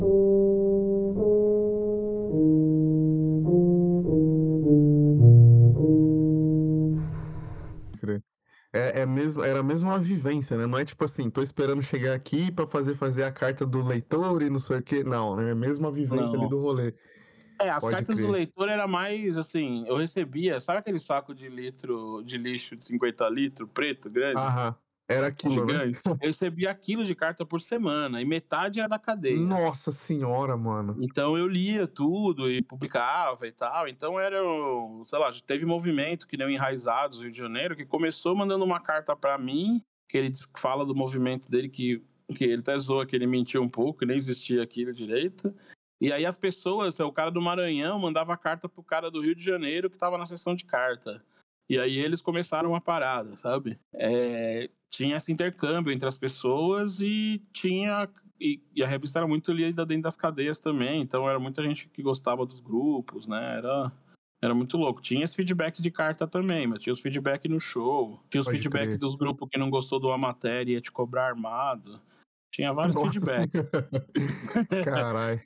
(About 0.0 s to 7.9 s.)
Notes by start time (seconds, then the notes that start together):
0.00 G3
1.18 G#3
2.29 D#3
3.46 F3
4.07 D#3
4.62 D3
5.18 A#2
5.78 D#3